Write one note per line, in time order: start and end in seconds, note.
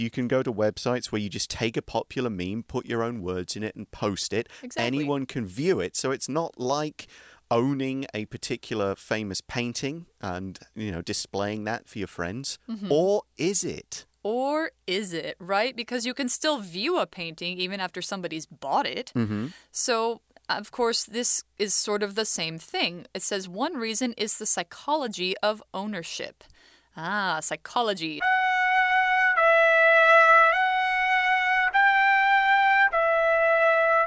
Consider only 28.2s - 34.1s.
28.20 29.36 F#5
29.36 30.52 E5
30.52 31.70 F#5
31.72 32.90 G5
32.92 34.06 E5